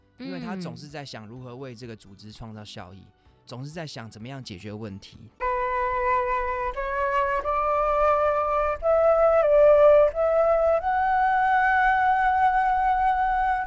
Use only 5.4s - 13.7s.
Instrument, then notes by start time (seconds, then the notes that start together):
flute
5.40 B4
6.75 C#5
7.43 D5
8.81 E5
9.42 D5
10.13 E5
10.79 F#5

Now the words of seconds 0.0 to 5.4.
因为他总是在想如何为这个组织创造效益，总是在想怎么样解决问题。